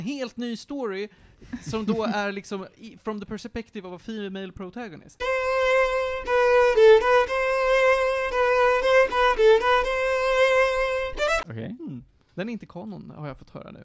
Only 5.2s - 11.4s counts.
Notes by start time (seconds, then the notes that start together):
5.20 C5
6.26 B4
6.75 A4
7.00 B4
7.27 C5
8.31 B4
8.82 C5
9.10 B4
9.36 A4
9.60 B4
9.84 C5
11.18 D5
11.28 E5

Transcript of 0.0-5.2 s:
helt ny story som då är liksom i- from the perspective of a Female protagonist.